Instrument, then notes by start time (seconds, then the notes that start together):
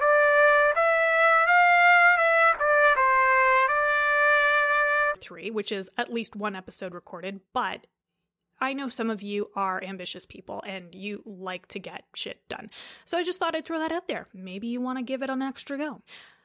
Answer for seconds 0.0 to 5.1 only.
trumpet
0.00 D5
0.75 E5
1.47 F5
2.17 E5
2.59 D5
2.96 C5
3.68 D5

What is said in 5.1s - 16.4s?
three, which is at least one episode recorded, but I know some of you are ambitious people and you like to get shit done. So I just thought I'd throw that out there. Maybe you want to give it an extra go.